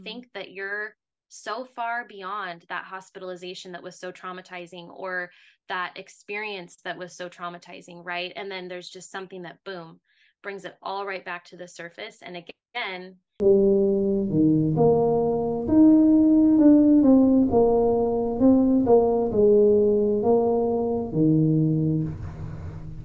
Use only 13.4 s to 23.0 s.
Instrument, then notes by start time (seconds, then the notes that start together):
tuba
13.40 G3
14.30 D#3
14.76 A#3
15.67 D#4
16.58 D4
17.02 C4
17.50 A#3
18.40 C4
18.85 A#3
19.31 G#3
20.22 A#3
21.12 D#3